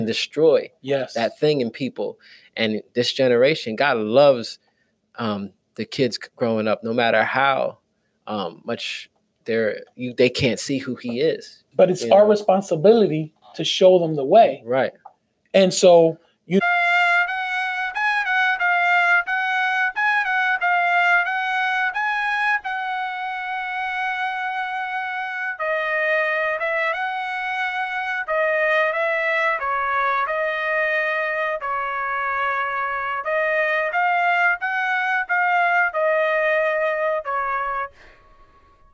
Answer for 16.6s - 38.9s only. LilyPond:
\new Staff \with { instrumentName = "trumpet" } { \time 4/4 \tempo 4 = 90 f''4 fis''4 gis''8 fis''8 f''4 | fis''4 gis''8 fis''8 f''4 fis''4 | gis''4 fis''2.~ | fis''4. dis''4. e''8 fis''8~ |
fis''4. dis''4 e''4 cis''8~ | cis''8 dis''2 cis''4.~ | cis''4 dis''4 f''4 fis''4 | f''4 dis''2 cis''4 | }